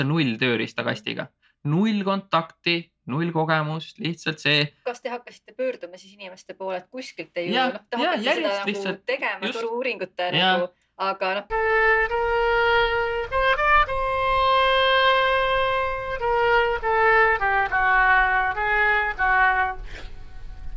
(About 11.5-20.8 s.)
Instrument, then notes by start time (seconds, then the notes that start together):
oboe
11.50 A4
12.09 A#4
13.31 C5
13.56 D5
13.87 C5
16.20 A#4
16.82 A4
17.39 G4
17.70 F#4
18.55 G#4
19.18 F#4